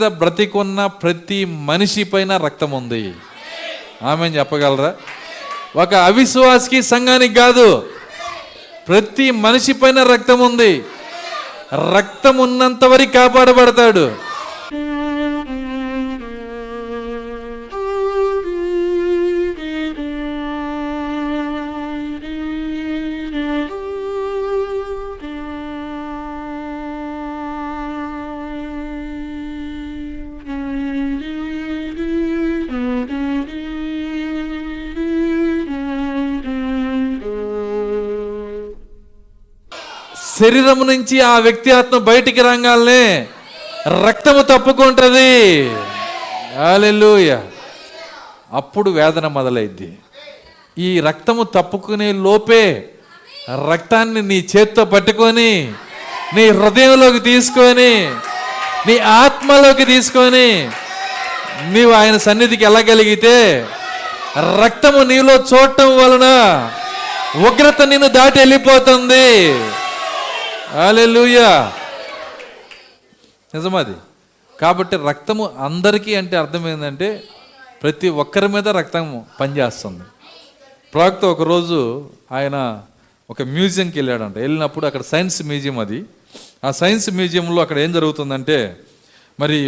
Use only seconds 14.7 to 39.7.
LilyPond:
\new Staff \with { instrumentName = "viola" } { \time 4/4 \tempo 4 = 80 d'4 c'4 ais2 | g'4 f'4. dis'8 d'4~ | d'2 dis'4. d'8 | g'2 d'2~ |
d'1~ | d'4 cis'4 dis'4 e'4 | b8 cis'8 dis'2 e'4 | cis'4 c'4 gis2 | }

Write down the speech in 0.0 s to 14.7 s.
బ్రతికున్న ప్రతి మనిషి పైన రక్తం ఉంది. ఆమె చెప్పగలరా? ఒక అవిశ్వాసికి సంఘానికి కాదు ప్రతి మనిషి పైన రక్తం ఉంది. రక్తం ఉన్నంత వరకు కాపాడబడతాడు.